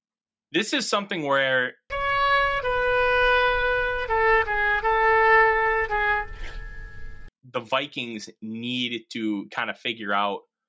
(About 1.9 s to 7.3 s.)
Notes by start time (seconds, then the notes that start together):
1.90 C#5
2.63 B4
4.08 A4
4.46 G#4
4.82 A4
5.89 G#4